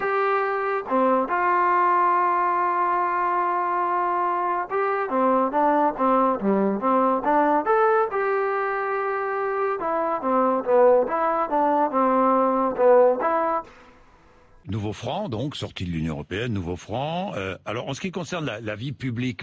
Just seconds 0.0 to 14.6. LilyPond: \new Staff \with { instrumentName = "trombone" } { \time 4/4 \tempo 4 = 141 g'2 c'4 f'4~ | f'1~ | f'2. g'4 | c'4 d'4 c'4 g4 |
c'4 d'4 a'4 g'4~ | g'2. e'4 | c'4 b4 e'4 d'4 | c'2 b4 e'4 | }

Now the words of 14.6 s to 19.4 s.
nouveau franc donc, sorti de l'Union européenne, nouveau franc. Euh, alors en ce qui concerne la, la, vie publique,